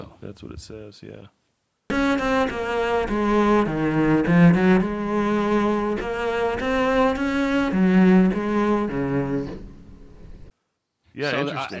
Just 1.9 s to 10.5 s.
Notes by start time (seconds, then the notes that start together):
1.90 C#4
2.18 C4
2.50 A#3
3.08 G#3
3.66 D#3
4.26 F3
4.54 F#3
4.80 G#3
6.00 A#3
6.60 C4
7.16 C#4
7.71 F#3
8.34 G#3
8.88 C#3